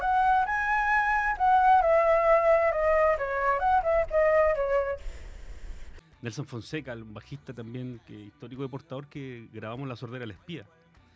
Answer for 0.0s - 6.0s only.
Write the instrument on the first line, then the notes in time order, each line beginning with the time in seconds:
flute
0.00 F#5
0.45 G#5
1.37 F#5
1.81 E5
2.71 D#5
3.18 C#5
3.59 F#5
3.83 E5
4.10 D#5
4.54 C#5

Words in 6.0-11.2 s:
Nelson Fonseca, el bajista también, que histórico de portador, que grabamos La Sordera del Espía.